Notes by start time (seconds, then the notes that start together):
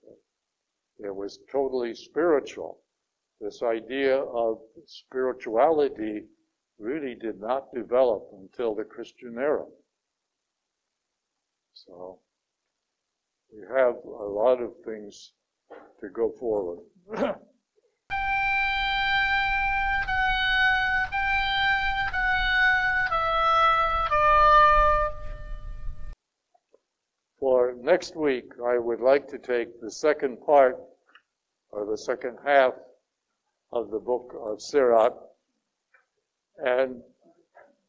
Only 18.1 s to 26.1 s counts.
18.10 G5
20.06 F#5
21.11 G5
22.12 F#5
23.10 E5
24.10 D5